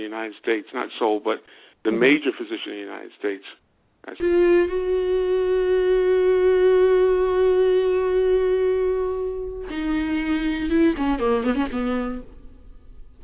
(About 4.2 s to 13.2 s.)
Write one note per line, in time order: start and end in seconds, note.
4.20 4.68 F4
4.68 9.68 F#4
9.69 10.69 D#4
10.69 10.94 E4
10.97 11.19 C#4
11.19 11.43 A#3
11.43 11.55 B3
11.55 11.67 C#4
11.71 12.21 B3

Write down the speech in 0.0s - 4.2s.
the United States, not sole, but the mm-hmm. major physician in the United States. At